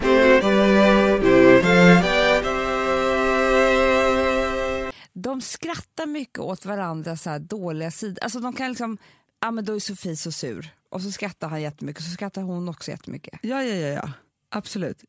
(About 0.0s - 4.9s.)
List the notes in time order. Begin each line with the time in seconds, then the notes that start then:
0.00 A3 C4 G4 C5
0.21 F#4
0.40 G3 G4 B4 D5
1.19 C3 E4 G4 C5
1.61 F3 A4 C5 F5
1.99 B3 G4 D5 G5
2.42 C4 C5 E5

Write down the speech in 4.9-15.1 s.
De skrattar mycket åt varandra så dåliga sidor. Alltså de kan liksom, ja men då är Sofie så sur och så skrattar han jättemycket och så skrattar hon också jättemycket. Ja, ja, ja, ja. Absolut.